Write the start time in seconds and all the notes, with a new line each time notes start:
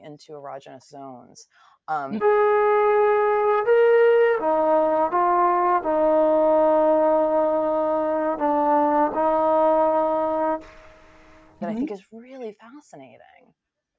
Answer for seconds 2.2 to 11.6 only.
2.20 G#4
3.65 A#4
4.40 D#4
5.11 F4
5.83 D#4
8.38 D4
9.14 D#4